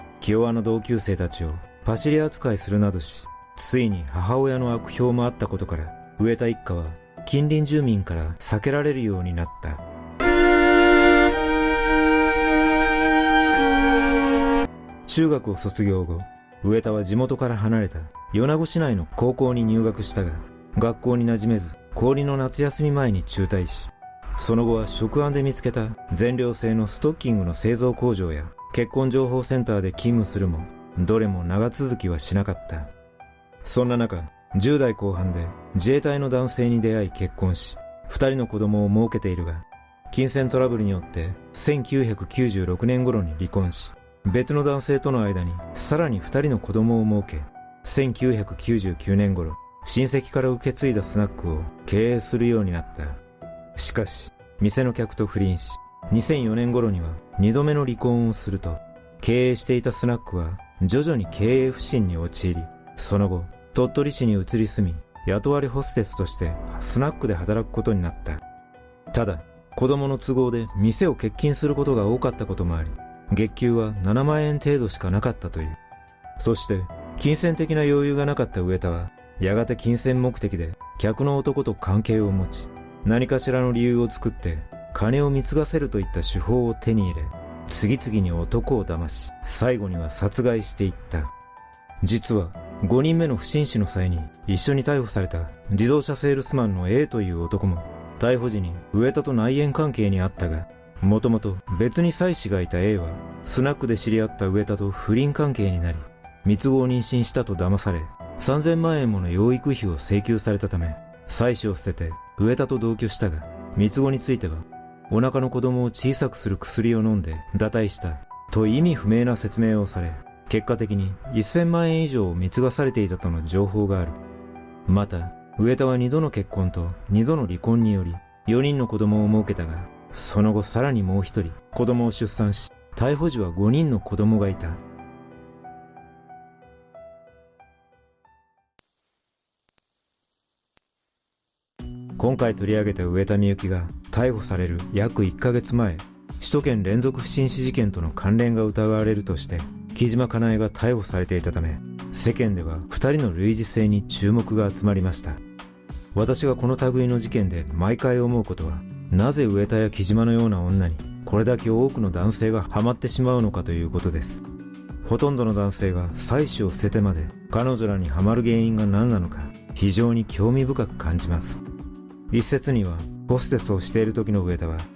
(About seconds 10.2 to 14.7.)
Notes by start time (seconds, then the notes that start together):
10.20 D4 F4 A#4 F5
11.31 D#4 G5
13.55 A#3 C#4